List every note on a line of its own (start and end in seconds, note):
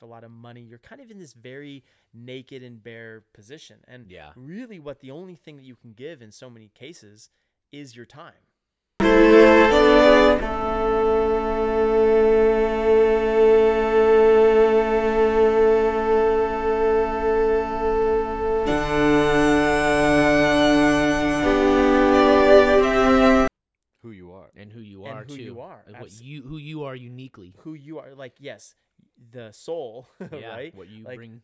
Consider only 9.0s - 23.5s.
9.00 9.69 A3
9.00 9.69 E4
9.00 10.03 A4
9.00 9.71 C5
9.69 10.38 B3
9.69 10.39 D4
9.69 10.38 D5
10.03 10.37 G#4
10.38 18.68 A3
10.38 18.65 C#4
10.38 21.43 A4
10.38 18.66 E5
18.65 21.42 D3
18.65 22.79 D4
18.65 22.11 F#5
21.42 22.78 B3
21.42 23.48 G4
22.12 22.81 D5
22.78 23.47 C4
22.78 23.48 C4
22.78 23.48 E5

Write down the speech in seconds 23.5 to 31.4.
Who you are? and who you And are who too. you are, and what you who you are uniquely. who you are like yes the soul Yeah, right what you like bring.